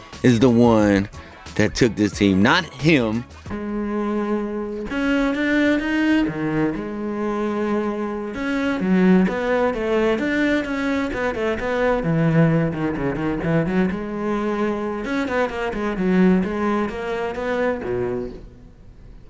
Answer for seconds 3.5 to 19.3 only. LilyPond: \new Staff \with { instrumentName = "cello" } { \time 4/4 \tempo 4 = 130 gis2. cis'4 | d'4 dis'4 dis4 gis4~ | gis2~ gis8 cis'4 fis8~ | fis8 b4 a4 d'4 cis'8~ |
cis'8 b8 a8 b4 e4. | dis8 cis8 dis8 e8 fis8 gis4.~ | gis4 cis'8 b8 ais8 gis8 fis4 | gis4 ais4 b4 b,4 | }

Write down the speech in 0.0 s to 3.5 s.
is the one that took this team, not him,